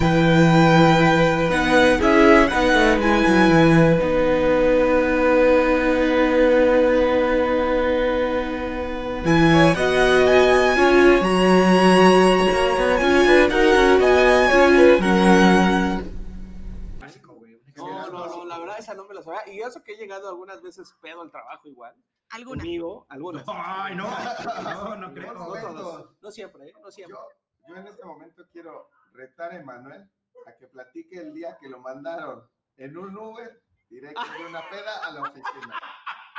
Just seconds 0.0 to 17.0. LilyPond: <<
  \new Staff \with { instrumentName = "violin" } { \time 4/4 \tempo 4 = 120 g''2. fis''4 | e''4 fis''4 gis''2 | fis''1~ | fis''1~ |
fis''2~ fis''8 gis''4 fis''8~ | fis''8 gis''2 ais''4.~ | ais''2 gis''4 fis''4 | gis''2 fis''2 | }
  \new Staff \with { instrumentName = "violin" } { \time 4/4 b'1 | gis'4 b'2.~ | b'1~ | b'1~ |
b'2. cis''8 dis''8~ | dis''4. cis''2~ cis''8~ | cis''2~ cis''8 b'8 ais'4 | dis''4 cis''8 b'8 ais'2 | }
  \new Staff \with { instrumentName = "viola" } { \time 4/4 e'2. dis'4 | e'4 dis'4 e'2 | dis'1~ | dis'1~ |
dis'2~ dis'8 e'4 fis'8~ | fis'4. f'4 fis'4.~ | fis'2 f'4 fis'4~ | fis'4 f'4 cis'2 | }
  \new Staff \with { instrumentName = "cello" } { \time 4/4 e2. b4 | cis'4 b8 a8 gis8 fis8 e4 | b1~ | b1~ |
b2~ b8 e4 b8~ | b4. cis'4 fis4.~ | fis4 ais8 b8 cis'8 d'8 dis'8 cis'8 | b4 cis'4 fis2 | }
>>